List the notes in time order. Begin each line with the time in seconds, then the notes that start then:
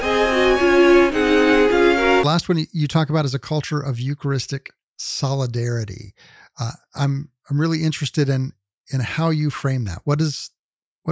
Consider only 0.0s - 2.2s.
0.00 C4 G#4 D#5 G#5
0.31 F#4
0.55 C#4 F4 C#5
1.10 C4 D#4 G#4 F#5
1.69 C#4 F4 F5
1.96 F#4 A#4